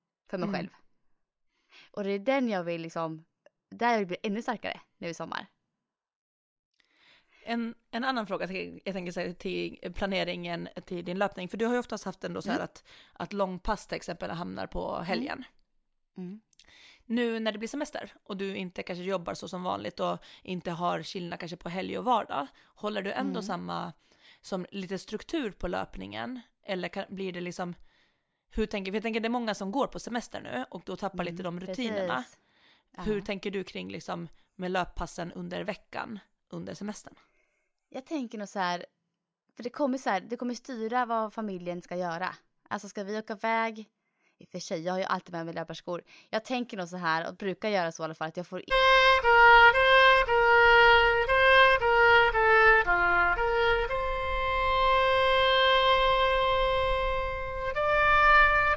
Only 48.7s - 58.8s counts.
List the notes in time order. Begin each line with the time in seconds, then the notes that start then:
48.70 C5
49.23 A#4
49.73 C5
50.27 A#4
51.27 C5
51.80 A#4
52.33 A4
52.85 F4
53.36 A#4
53.89 C5
57.74 D5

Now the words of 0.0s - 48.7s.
för mig mm. själv. Och det är den jag vill liksom, där jag vill bli ännu starkare nu i sommar. En, en annan fråga, jag tänker säga till planeringen till din löpning, för du har ju oftast haft ändå så här mm. att, att långpass till exempel hamnar på helgen. Mm. Mm. Nu när det blir semester och du inte kanske jobbar så som vanligt och inte har chillna kanske på helg och vardag, håller du ändå mm. samma som lite struktur på löpningen? Eller kan, blir det liksom, hur tänker, för jag tänker det är många som går på semester nu och då tappar lite de rutinerna. Hur tänker du kring liksom med löppassen under veckan under semestern? Jag tänker nog så här, för det kommer så här, det kommer styra vad familjen ska göra. Alltså ska vi åka iväg, i och för sig, jag har ju alltid med mig löparskor. Jag tänker nog så här, och brukar göra så i alla fall, att jag får